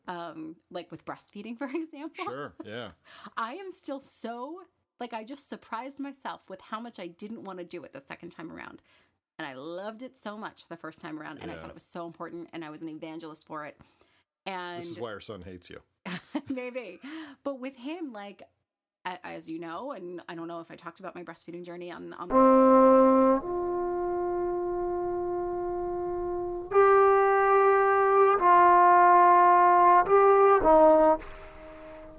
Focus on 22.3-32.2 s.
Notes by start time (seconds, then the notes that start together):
22.30 C4
23.41 F4
26.71 G4
28.38 F4
30.05 G4
30.63 D#4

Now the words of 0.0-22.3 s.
um like with breastfeeding for example, Sure. Yeah. I am still so like I just surprised myself with how much I didn't want to do it the second time around. And I loved it so much the first time around and I thought it was so important and I was an evangelist for it. And This is why our son hates you. maybe. But with him like as you know and I don't know if I talked about my breastfeeding journey on on